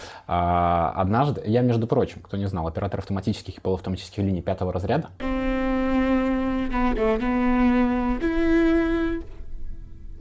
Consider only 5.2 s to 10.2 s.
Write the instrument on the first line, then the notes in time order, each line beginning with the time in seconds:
viola
5.20 C4
6.70 B3
6.96 A3
7.19 B3
8.21 E4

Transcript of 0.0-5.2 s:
А, однажды, я, между прочим, кто не знал, оператор автоматических и полуавтоматических линий пятого разряда,